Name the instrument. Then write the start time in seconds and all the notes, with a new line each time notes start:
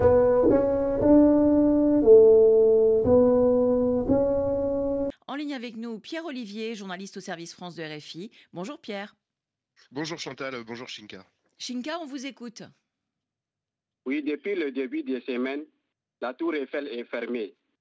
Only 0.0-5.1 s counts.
tuba
0.00 B3
0.49 C#4
1.01 D4
2.02 A3
3.04 B3
4.07 C#4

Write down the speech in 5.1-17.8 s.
En ligne avec nous, Pierre Olivier, journaliste au service France de RFI. Bonjour Pierre. Bonjour Chantal, bonjour Shinka. Shinka, on vous écoute. Oui, depuis le début de semaine, la tour Eiffel est fermée.